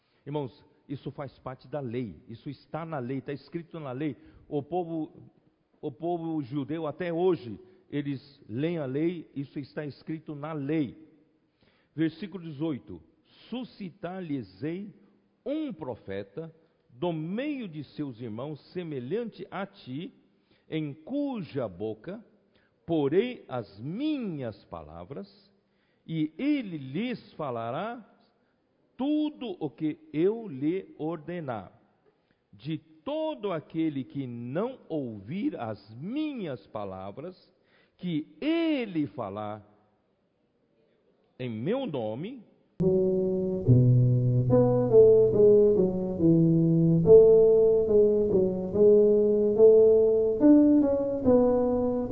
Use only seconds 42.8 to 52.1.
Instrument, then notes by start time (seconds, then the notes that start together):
tuba
42.80 F#3
43.67 B2
44.49 B3
44.90 A3
45.33 G#3
45.76 F#3
46.19 E3
47.05 A3
47.87 G#3
48.31 F#3
48.73 G#3
49.56 A3
50.40 D4
50.81 C#4
51.25 B3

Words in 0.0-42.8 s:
Irmãos, isso faz parte da lei, isso está na lei, está escrito na lei. O povo, o povo judeu até hoje, eles leem a lei, isso está escrito na lei. Versículo 18: Suscitar-lhes-ei um profeta do meio de seus irmãos, semelhante a ti, em cuja boca porei as minhas palavras, e ele lhes falará tudo o que eu lhe ordenar. De todo aquele que não ouvir as minhas palavras, que ele falar em meu nome,